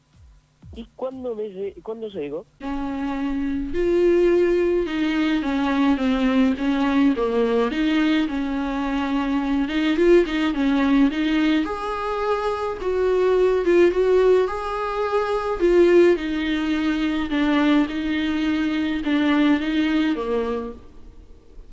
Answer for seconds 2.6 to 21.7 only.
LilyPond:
\new Staff \with { instrumentName = "viola" } { \time 4/4 \tempo 4 = 106 cis'2 f'2 | dis'4 cis'4 c'4 cis'4 | ais4 dis'4 cis'2~ | cis'8 dis'8 f'8 dis'8 cis'4 dis'4 |
gis'2 fis'4. f'8 | fis'4 gis'2 f'4 | dis'2 d'4 dis'4~ | dis'4 d'4 dis'4 ais4 | }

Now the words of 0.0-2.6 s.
y cuando, me, cuando llego